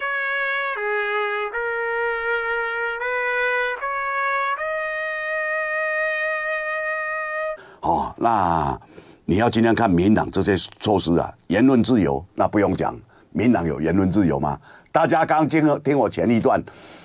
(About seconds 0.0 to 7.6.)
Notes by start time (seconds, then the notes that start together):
0.00 C#5
0.76 G#4
1.53 A#4
3.00 B4
3.80 C#5
4.57 D#5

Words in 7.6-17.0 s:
哦，那。你要今天看民党这些措施啊，言论自由那不用讲，民党有言论自由吗？大家刚听听我前一段，